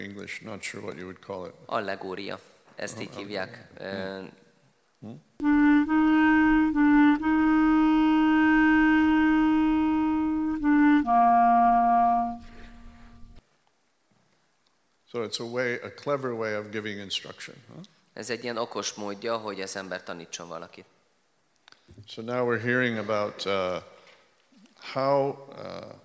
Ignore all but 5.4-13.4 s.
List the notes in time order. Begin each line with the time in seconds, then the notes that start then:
5.40 D4
5.85 D#4
6.72 D4
7.19 D#4
10.59 D4
11.03 A#3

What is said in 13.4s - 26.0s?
So it's a way, a clever way of giving instruction. Huh? Ez egy ilyen okos módja, hogy az ember tanítson valakit. So now we're hearing about uh, how uh,